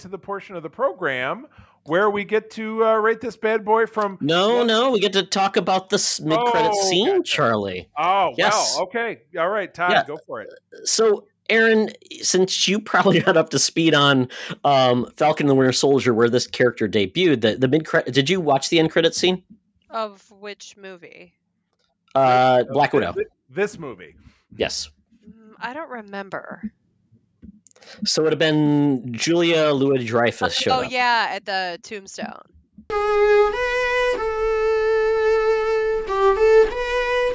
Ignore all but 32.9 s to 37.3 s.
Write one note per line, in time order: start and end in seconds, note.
32.90 33.53 G#4
33.53 34.16 B4
34.16 36.06 A4
36.07 36.36 G4
36.36 36.68 A4
36.71 37.34 B4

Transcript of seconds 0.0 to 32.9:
to the portion of the program where we get to uh, rate this bad boy from. No, Yeah. no, we get to talk about this mid credit Oh, scene, gotcha. Charlie. Oh, Yes. wow. Okay. All right, Todd, Yeah. go for it. So, Aaron, since you probably got up to speed on um, Falcon and the Winter Soldier, where this character debuted, the, the mid credit, did you watch the end credit scene? Of which movie? Uh, Black Widow. This, this movie. Yes. Mm, I don't remember. So it would have been Julia Louis Dreyfus showed oh up. yeah, at the tombstone.